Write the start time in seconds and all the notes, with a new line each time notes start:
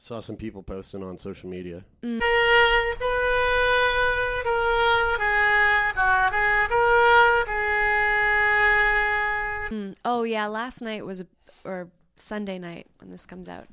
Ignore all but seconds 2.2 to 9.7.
2.20 A#4
3.00 B4
4.44 A#4
5.18 G#4
5.95 F#4
6.31 G#4
6.70 A#4
7.47 G#4